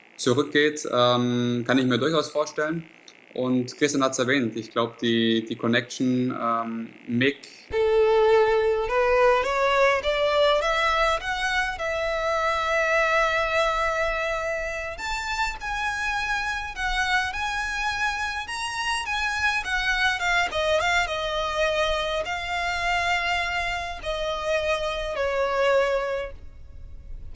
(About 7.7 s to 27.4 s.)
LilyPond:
\new Staff \with { instrumentName = "violin" } { \time 4/4 \tempo 4 = 103 a'2 b'4 cis''4 | d''4 e''4 fis''4 e''4~ | e''1~ | e''8 a''4 gis''2 fis''8~ |
fis''8 gis''2 ais''4 gis''8~ | gis''8 fis''4 f''8 dis''8 f''8 dis''4~ | dis''4 f''2. | dis''2 cis''2 | }